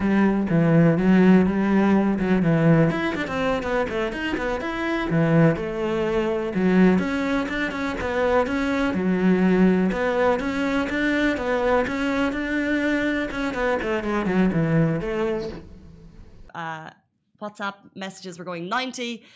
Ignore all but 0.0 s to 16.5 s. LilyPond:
\new Staff \with { instrumentName = "cello" } { \time 4/4 \tempo 4 = 124 g4 e4 fis4 g4~ | g8 fis8 e4 e'8 d'16 c'8. b8 | a8 dis'8 b8 e'4 e4 a8~ | a4. fis4 cis'4 d'8 |
cis'8 b4 cis'4 fis4.~ | fis8 b4 cis'4 d'4 b8~ | b8 cis'4 d'2 cis'8 | b8 a8 gis8 fis8 e4 a4 | }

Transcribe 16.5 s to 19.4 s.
Uh, WhatsApp messages were going 90.